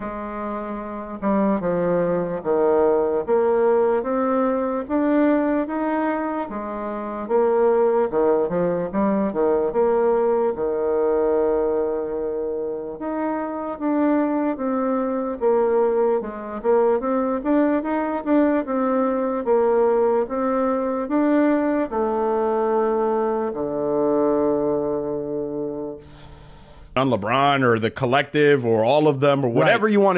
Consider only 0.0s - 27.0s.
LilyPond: \new Staff \with { instrumentName = "bassoon" } { \time 4/4 \tempo 4 = 74 gis4. g8 f4 dis4 | ais4 c'4 d'4 dis'4 | gis4 ais4 dis8 f8 g8 dis8 | ais4 dis2. |
dis'4 d'4 c'4 ais4 | gis8 ais8 c'8 d'8 dis'8 d'8 c'4 | ais4 c'4 d'4 a4~ | a4 d2. | }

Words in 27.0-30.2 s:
on LeBron or the collective or all of them or whatever Right. you want